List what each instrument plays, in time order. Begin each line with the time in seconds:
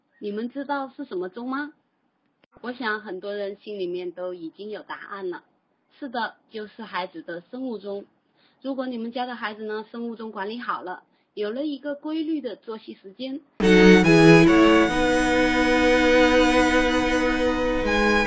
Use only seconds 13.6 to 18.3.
13.60 cello F#3, viola D#4, violin A4 F#5
14.03 cello E3, viola E4, violin G#4 G#5
14.46 cello A3, violin C#5 F#5
14.88 cello B3, viola D#4, violin B4
17.82 cello G#3, violin G#5